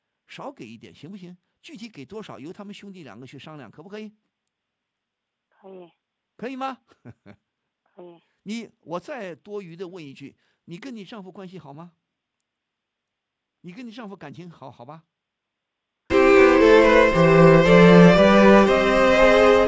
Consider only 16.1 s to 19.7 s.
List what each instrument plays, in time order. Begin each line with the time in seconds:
16.10 cello C4, viola E4, violin G4 C5
16.35 cello B3
16.59 cello A3, violin A4
16.83 violin B4
17.13 cello E3, viola G4, violin C5
17.64 cello F3, viola A4, violin D5
18.13 cello G3, viola G4, violin B4
18.64 cello C4, violin C5 D#5
19.17 viola G#4